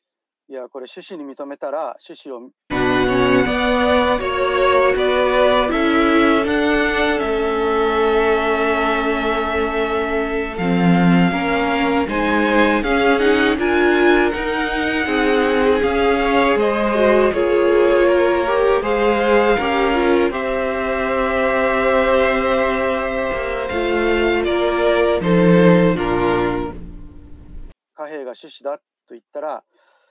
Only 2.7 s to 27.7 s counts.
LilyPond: <<
  \new Staff \with { instrumentName = "violin" } { \time 4/4 \tempo 4 = 80 fis''2 cis''4 d''4 | e''4 fis''4 e''2~ | e''2~ e''8 f''4.~ | f''8 gis''4 f''8 fis''8 gis''4 fis''8~ |
fis''4. f''4 dis''4 cis''8~ | cis''4. f''2 e''8~ | e''1 | f''4 d''4 c''4 ais'4 | }
  \new Staff \with { instrumentName = "violin" } { \time 4/4 b'8 cis''8 d''4 cis''4 b'4 | a'1~ | a'2.~ a'8 ais'8~ | ais'8 c''4 gis'4 ais'4.~ |
ais'8 gis'4. cis''8 c''4 gis'8~ | gis'8 ais'4 c''4 ais'4 c''8~ | c''1~ | c''4 ais'4 a'4 f'4 | }
  \new Staff \with { instrumentName = "viola" } { \time 4/4 d'8 cis'8 b4 fis'2 | e'4 d'4 cis'2~ | cis'2~ cis'8 c'4 cis'8~ | cis'8 dis'4 cis'8 dis'8 f'4 dis'8~ |
dis'4. gis'4. fis'8 f'8~ | f'4 g'8 gis'4 g'8 f'8 g'8~ | g'1 | f'2 dis'4 d'4 | }
  \new Staff \with { instrumentName = "cello" } { \time 4/4 b,4 b4 ais4 b4 | cis'4 d'4 a2~ | a2~ a8 f4 ais8~ | ais8 gis4 cis'4 d'4 dis'8~ |
dis'8 c'4 cis'4 gis4 ais8~ | ais4. gis4 cis'4 c'8~ | c'2.~ c'8 ais8 | a4 ais4 f4 ais,4 | }
>>